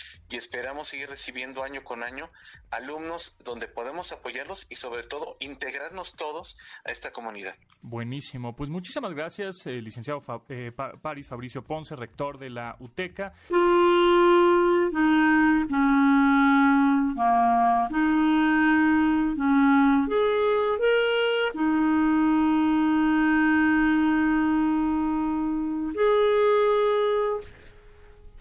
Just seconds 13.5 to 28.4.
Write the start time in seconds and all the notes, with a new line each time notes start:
13.50 F4
14.91 D#4
15.69 C#4
17.15 A#3
17.89 D#4
19.35 C#4
20.07 G#4
20.78 A#4
21.54 D#4
25.94 G#4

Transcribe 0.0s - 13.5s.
y esperamos seguir recibiendo año con año alumnos donde podemos apoyarlos y sobre todo integrarnos todos a esta comunidad. Buenísimo, pues muchísimas gracias, eh, licenciado eh, Paris Fabricio Ponce, rector de la UTECA.